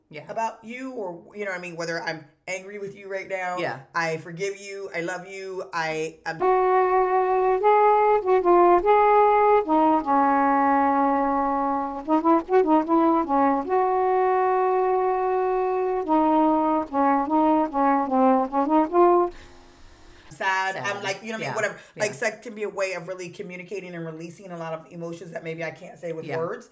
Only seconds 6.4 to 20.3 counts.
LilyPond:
\new Staff \with { instrumentName = "saxophone" } { \time 4/4 \tempo 4 = 149 fis'2. gis'4~ | gis'8 fis'8 f'4 gis'2 | dis'4 cis'2.~ | cis'2 dis'8 e'8 fis'8 dis'8 |
e'4 cis'4 fis'2~ | fis'1 | dis'2 cis'4 dis'4 | cis'4 c'4 cis'8 dis'8 f'4 | }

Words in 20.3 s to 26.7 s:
sad, Sad. I'm like you know what I mean. Whatever. Yeah. Like sex can be a way of really communicating and releasing a lot of emotions that maybe I can't say with Yeah. words.